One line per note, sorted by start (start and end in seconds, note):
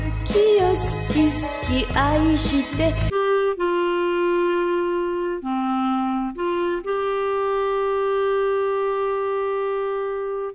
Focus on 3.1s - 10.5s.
3.11 3.57 G4
3.57 5.42 F4
5.42 6.35 C4
6.35 6.81 F4
6.84 10.54 G4